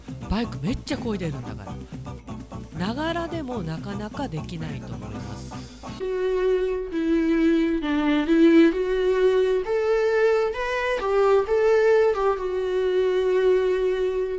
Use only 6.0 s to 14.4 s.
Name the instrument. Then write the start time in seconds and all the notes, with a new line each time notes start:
viola
6.00 F#4
6.91 E4
7.81 D4
8.26 E4
8.72 F#4
9.65 A4
10.53 B4
10.99 G4
11.47 A4
12.14 G4
12.37 F#4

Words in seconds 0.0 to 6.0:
バイクめっちゃ漕いでるんだから。ながらでもなかなかできないと思います。